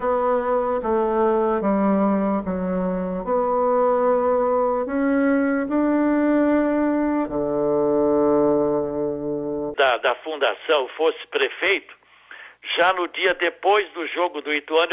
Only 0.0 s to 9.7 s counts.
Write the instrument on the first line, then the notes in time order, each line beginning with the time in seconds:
bassoon
0.00 B3
0.83 A3
1.61 G3
2.45 F#3
3.24 B3
4.85 C#4
5.68 D4
7.28 D3